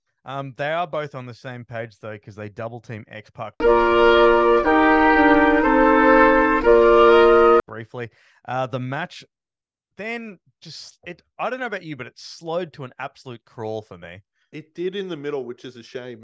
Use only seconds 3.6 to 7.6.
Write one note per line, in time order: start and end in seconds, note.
3.60 4.61 A#3
3.60 4.64 F4
3.60 4.60 A#4
3.60 4.64 D5
4.63 5.13 D#4
4.63 6.62 D#4
4.63 5.62 G4
4.63 5.62 A#4
5.14 5.63 D4
5.62 6.63 C4
5.62 6.62 A4
5.62 6.62 C5
6.62 7.60 A#3
6.62 7.60 F4
6.62 7.60 A#4
6.62 7.10 D5
7.10 7.60 D#5